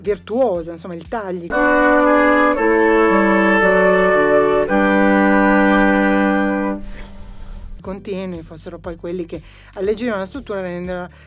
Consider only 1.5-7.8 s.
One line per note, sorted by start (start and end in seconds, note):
1.50 2.56 B3
1.50 2.58 D4
1.50 2.03 F#4
1.50 2.54 D5
2.04 2.55 G#4
2.54 3.09 A3
2.54 3.61 E4
2.54 4.66 A4
2.54 3.59 C#5
3.09 3.61 G3
3.60 4.13 F#3
3.60 4.66 F#4
3.60 4.65 D5
4.13 4.66 D3
4.66 6.79 G3
4.66 6.79 D4
4.66 6.79 G4
4.66 6.77 B4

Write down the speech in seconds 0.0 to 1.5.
virtuosa, insomma, i tagli